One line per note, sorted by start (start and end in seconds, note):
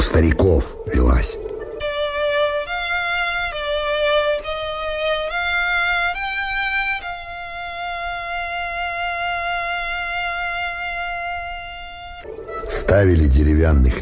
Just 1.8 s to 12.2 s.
1.80 2.66 D5
2.66 3.52 F5
3.52 4.39 D5
4.43 5.30 D#5
5.30 6.14 F5
6.14 7.01 G5
7.01 12.23 F5